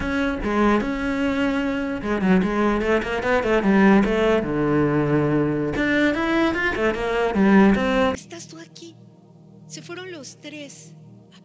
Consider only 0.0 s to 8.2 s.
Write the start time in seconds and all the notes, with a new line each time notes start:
0.00 C#4
0.43 G#3
0.80 C#4
2.02 G#3
2.21 F#3
2.43 G#3
2.81 A3
3.02 A#3
3.23 B3
3.43 A3
3.63 G3
4.05 A3
4.42 D3
5.76 D4
6.14 E4
6.54 F4
6.75 A3
6.94 A#3
7.34 G3
7.75 C4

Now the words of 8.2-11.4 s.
estás tú aquí. Se fueron los tres a